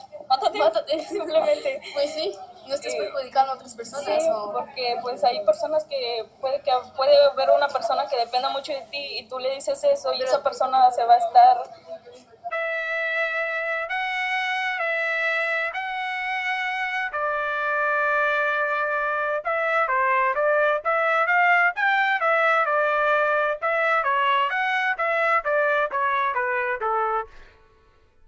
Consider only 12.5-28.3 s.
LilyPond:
\new Staff \with { instrumentName = "trumpet" } { \time 4/4 \tempo 4 = 130 e''2. fis''4~ | fis''4 e''2 fis''4~ | fis''2 d''2~ | d''2. e''4 |
c''4 d''4 e''4 f''4 | g''4 e''4 d''2 | e''4 cis''4 fis''4 e''4 | d''4 cis''4 b'4 a'4 | }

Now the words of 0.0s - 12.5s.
mátate, mátate, simplemente. Pues sí, no estés perjudicando a otras personas. Sí, porque pues hay personas que puede que puede haber una persona que dependa mucho de ti y tú le dices eso y esa persona se va a estar